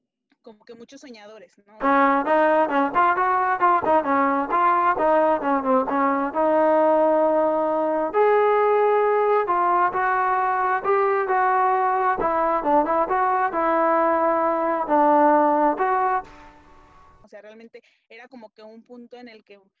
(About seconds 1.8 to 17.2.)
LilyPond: \new Staff \with { instrumentName = "trombone" } { \time 4/4 \tempo 4 = 133 cis'4 dis'4 cis'8 f'8 fis'4 | f'8 dis'8 cis'4 f'4 dis'4 | cis'8 c'8 cis'4 dis'2~ | dis'2 gis'2~ |
gis'4 f'4 fis'2 | g'4 fis'2 e'4 | d'8 e'8 fis'4 e'2~ | e'4 d'2 fis'4 | }